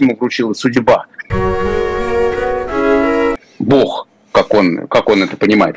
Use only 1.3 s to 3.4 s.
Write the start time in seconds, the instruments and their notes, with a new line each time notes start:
1.30 double bass F#3, horn F#4, viola A#4, flute C#5
1.64 double bass G#3
1.98 double bass A#3
2.34 double bass B3
2.67 double bass C#4, horn E4, viola G#4, flute E5
3.02 viola A#4